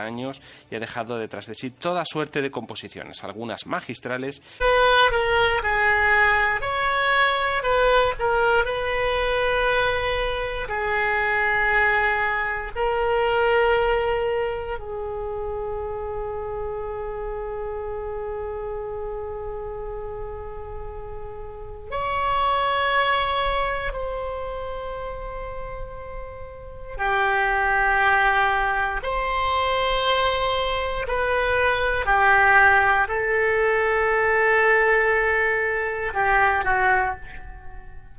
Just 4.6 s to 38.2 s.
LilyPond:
\new Staff \with { instrumentName = "oboe" } { \time 4/4 \tempo 4 = 59 b'8 ais'8 gis'4 cis''4 b'8 ais'8 | b'2 gis'2 | ais'2 gis'2~ | gis'1~ |
gis'4 cis''2 c''4~ | c''2 g'2 | c''2 b'4 g'4 | a'2. g'8 fis'8 | }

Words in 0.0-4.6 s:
años y ha dejado detrás de sí toda suerte de composiciones, algunas magistrales